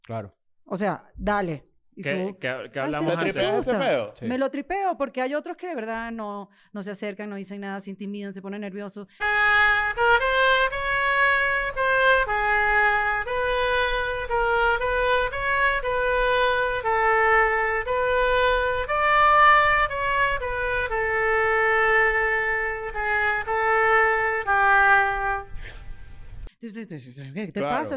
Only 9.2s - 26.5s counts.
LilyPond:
\new Staff \with { instrumentName = "oboe" } { \time 4/4 \tempo 4 = 118 gis'4. ais'8 c''4 cis''4~ | cis''4 c''4 gis'2 | b'2 ais'4 b'4 | cis''4 b'2 a'4~ |
a'4 b'2 d''4~ | d''4 cis''4 b'4 a'4~ | a'2. gis'4 | a'2 g'2 | }